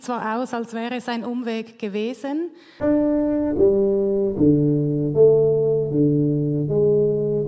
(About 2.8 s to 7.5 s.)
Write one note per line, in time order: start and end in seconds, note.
2.80 3.55 D4
3.58 4.35 G3
4.37 5.13 D3
5.13 5.91 A3
5.91 6.68 D3
6.68 7.46 G#3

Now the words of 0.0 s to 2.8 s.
zwar aus, als wäre es ein Umweg gewesen,